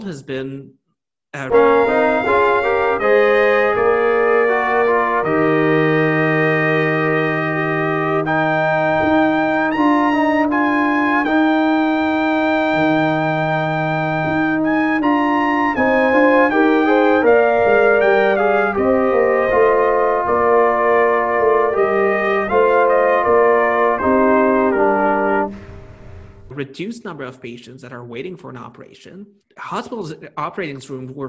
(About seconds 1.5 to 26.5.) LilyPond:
<<
  \new Staff \with { instrumentName = "trumpet" } { \time 4/4 \tempo 4 = 80 f''2 dis''4 d''4~ | d''4 dis''2.~ | dis''4 g''2 ais''4 | gis''4 g''2.~ |
g''4. gis''8 ais''4 gis''4 | g''4 f''4 g''8 f''8 dis''4~ | dis''4 d''2 dis''4 | f''8 dis''8 d''4 c''4 ais'4 | }
  \new Staff \with { instrumentName = "horn" } { \time 4/4 ais'4 gis'8 ais'8 c''4 ais'4~ | ais'1 | g'4 ais'2.~ | ais'1~ |
ais'2. c''4 | ais'8 c''8 d''2 c''4~ | c''4 ais'2. | c''4 ais'4 g'2 | }
  \new Staff \with { instrumentName = "trombone" } { \time 4/4 cis'8 dis'8 f'8 g'8 gis'2 | fis'8 f'8 g'2.~ | g'4 dis'2 f'8 dis'8 | f'4 dis'2.~ |
dis'2 f'4 dis'8 f'8 | g'8 gis'8 ais'4. gis'8 g'4 | f'2. g'4 | f'2 dis'4 d'4 | }
  \new Staff \with { instrumentName = "tuba" } { \time 4/4 ais8 c'8 cis'4 gis4 ais4~ | ais4 dis2.~ | dis2 dis'4 d'4~ | d'4 dis'2 dis4~ |
dis4 dis'4 d'4 c'8 d'8 | dis'4 ais8 gis8 g4 c'8 ais8 | a4 ais4. a8 g4 | a4 ais4 c'4 g4 | }
>>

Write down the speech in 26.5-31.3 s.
reduced number of patients that are waiting for an operation. Hospitals' operating rooms were